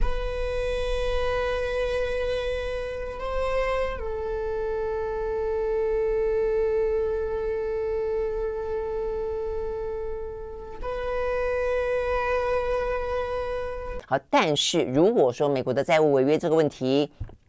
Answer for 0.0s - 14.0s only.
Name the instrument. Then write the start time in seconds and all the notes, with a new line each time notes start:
viola
0.01 B4
3.19 C5
3.99 A4
10.81 B4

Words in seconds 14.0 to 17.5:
好，但是如果说美国的债务违约这个问题，